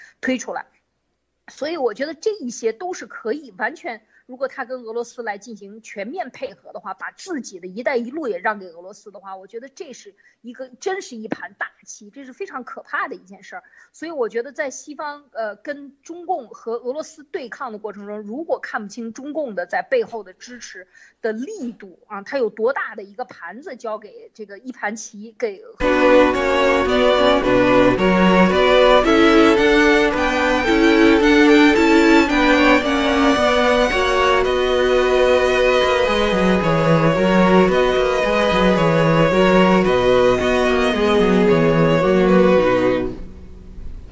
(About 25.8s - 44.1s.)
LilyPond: <<
  \new Staff \with { instrumentName = "violin" } { \time 4/4 \tempo 4 = 111 b'4 cis''4 d''4 b'4 | cis''4 d''4 e''4 fis''4 | g''2 fis''8 g''8 a''4 | g''4 fis''2. |
dis''1 | cis''2 dis''2 | cis''2 dis''2~ | dis''4 cis''4. b'4. | }
  \new Staff \with { instrumentName = "violin" } { \time 4/4 fis'1 | ais'4 b'4 a'2 | b'4 a'2. | b'8 cis''8 d''2 cis''4 |
b'1~ | b'4 ais'4 b'2~ | b'4 ais'4 b'4 fis'4 | gis'2 fis'2 | }
  \new Staff \with { instrumentName = "viola" } { \time 4/4 d'4 cis'4 b8 cis'8 d'4 | fis'2 e'4 d'4~ | d'4 e'4 d'4 e'4 | d'4 cis'4 b4 fis'4~ |
fis'2. gis'4~ | gis'4 fis'2 gis'4~ | gis'4 fis'2 b4~ | b2 ais4 dis'4 | }
  \new Staff \with { instrumentName = "cello" } { \time 4/4 b4 ais4 b4 b,4 | fis4 b4 cis'4 d'4 | b4 cis'4 d'4 cis'4 | b4 ais4 b4 ais4 |
b2~ b8 ais8 gis8 fis8 | e4 fis4 b8 ais8 gis8 fis8 | e4 fis4 b,4 b8 ais8 | gis8 fis8 e4 fis4 b,4 | }
>>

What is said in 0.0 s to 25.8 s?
推出来，所以我觉得这一些都是可以完全。如果他跟俄罗斯来进行全面配合的话，把自己的一带一路也让给俄罗斯的话，我觉得这是一个真是一盘大棋，这是非常可怕的一件事儿。所以我觉得在西方呃跟中共和俄罗斯对抗的过程中，如果看不清中共的在背后的支持的力度啊，他有多大的一个盘子交给这个一盘棋给